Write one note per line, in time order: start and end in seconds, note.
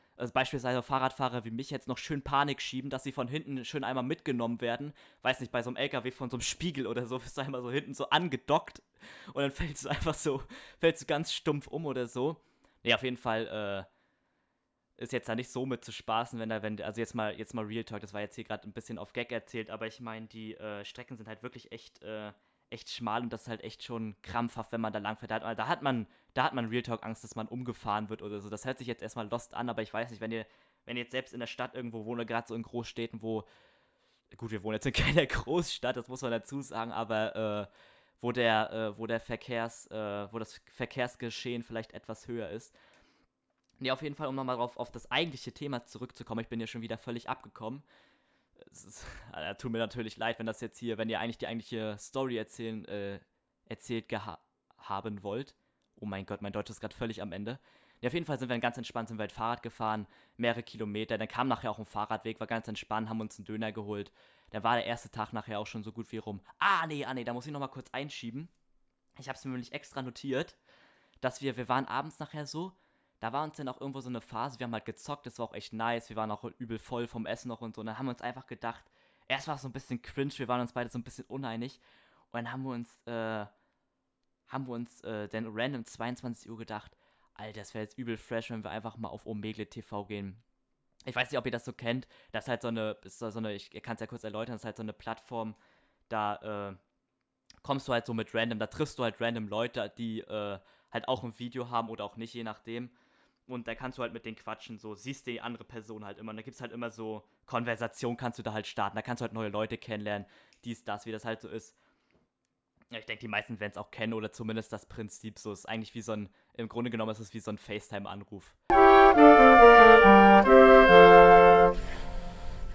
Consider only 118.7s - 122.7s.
118.70 119.15 E4
118.70 119.14 G4
118.70 119.14 C#5
118.70 119.12 G5
119.12 119.36 D4
119.12 119.57 A4
119.12 120.43 D5
119.12 119.98 F5
119.36 119.58 C4
119.58 119.77 A#3
119.58 120.44 A#4
119.77 119.99 A3
120.00 120.44 G3
120.00 120.44 G5
120.43 120.87 C4
120.43 120.87 G4
120.43 121.72 C5
120.43 120.86 E5
120.86 121.74 F3
120.86 121.73 A4
120.86 121.73 F5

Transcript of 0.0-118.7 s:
also beispielsweise Fahrradfahrer wie mich jetzt noch schön Panik schieben, dass sie von hinten schön einmal mitgenommen werden. Weiß nicht, bei so einem LKW von so einem Spiegel oder so, bist du einmal so hinten so angedockt und dann fällst du einfach so, fällst du ganz stumpf um oder so. Nee, auf jeden Fall, äh, ist jetzt da nicht so mit zu spaßen, wenn da, wenn, also jetzt mal, jetzt mal Real Talk, das war jetzt hier gerade ein bisschen auf Gag erzählt, aber ich meine, die äh, Strecken sind halt wirklich echt, äh, echt schmal und das ist halt echt schon krampfhaft, wenn man da lang fährt. Da, da hat man, da hat man Real Talk Angst, dass man umgefahren wird oder so. Das hört sich jetzt erstmal lost an, aber ich weiß nicht, wenn ihr, wenn ihr jetzt selbst in der Stadt irgendwo wohnt, gerade so in Großstädten, wo, gut, wir wohnen jetzt in keiner Großstadt, das muss man dazu sagen, aber äh, wo der, äh, wo der Verkehrs, äh, wo das Verkehrsgeschehen vielleicht etwas höher ist. Nee, auf jeden Fall, um nochmal auf, das eigentliche Thema zurückzukommen, ich bin ja schon wieder völlig abgekommen. Es ist, tut mir natürlich leid, wenn das jetzt hier, wenn ihr eigentlich die eigentliche Story erzählen, äh, erzählt haben wollt. Oh mein Gott, mein Deutsch ist gerade völlig am Ende. Ja, auf jeden Fall sind wir ganz entspannt, sind wir halt Fahrrad gefahren, mehrere Kilometer. Dann kam nachher auch ein Fahrradweg, war ganz entspannt, haben uns einen Döner geholt. Dann war der erste Tag nachher auch schon so gut wie rum. Ah, nee, ah, nee, da muss ich nochmal kurz einschieben. Ich habe es mir nämlich extra notiert, dass wir, wir waren abends nachher so, da war uns dann auch irgendwo so eine Phase, wir haben halt gezockt, das war auch echt nice, wir waren auch übel voll vom Essen noch und so. Und dann haben wir uns einfach gedacht, erst war es so ein bisschen cringe, wir waren uns beide so ein bisschen uneinig. Und dann haben wir uns, äh, haben wir uns äh, dann random 22 Uhr gedacht, Alter, das wäre jetzt übel fresh, wenn wir einfach mal auf Omegle TV gehen. Ich weiß nicht, ob ihr das so kennt. Das ist halt so eine, ist so eine ich kann es ja kurz erläutern, das ist halt so eine Plattform, da äh, kommst du halt so mit random, da triffst du halt random Leute, die äh, halt auch ein Video haben oder auch nicht, je nachdem. Und da kannst du halt mit denen quatschen, so siehst die andere Person halt immer. Und da gibt es halt immer so Konversation, kannst du da halt starten. Da kannst du halt neue Leute kennenlernen, dies, das, wie das halt so ist. Ich denke, die meisten werden es auch kennen oder zumindest das Prinzip so. Ist eigentlich wie so ein, im Grunde genommen ist es wie so ein FaceTime-Anruf.